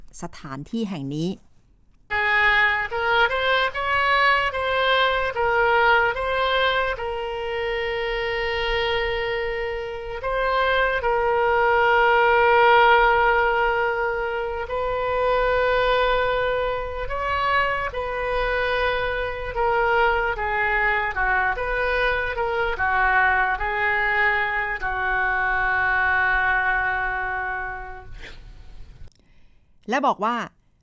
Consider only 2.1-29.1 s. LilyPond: \new Staff \with { instrumentName = "oboe" } { \time 4/4 \tempo 4 = 74 gis'4 ais'8 c''8 cis''4 c''4 | ais'4 c''4 ais'2~ | ais'2 c''4 ais'4~ | ais'2.~ ais'8 b'8~ |
b'2~ b'8 cis''4 b'8~ | b'4. ais'4 gis'4 fis'8 | b'4 ais'8 fis'4 gis'4. | fis'1 | }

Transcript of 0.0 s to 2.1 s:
สถานที่แห่งนี้